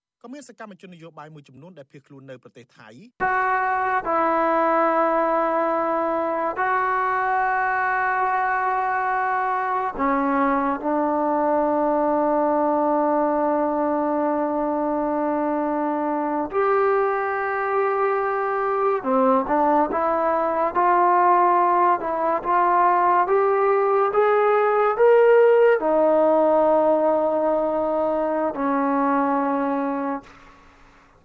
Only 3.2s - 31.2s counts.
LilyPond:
\new Staff \with { instrumentName = "trombone" } { \time 4/4 \tempo 4 = 71 fis'4 e'2. | fis'1 | cis'4 d'2.~ | d'2.~ d'8. g'16~ |
g'2~ g'8. c'8 d'8 e'16~ | e'8. f'4. e'8 f'4 g'16~ | g'8. gis'4 ais'4 dis'4~ dis'16~ | dis'2 cis'2 | }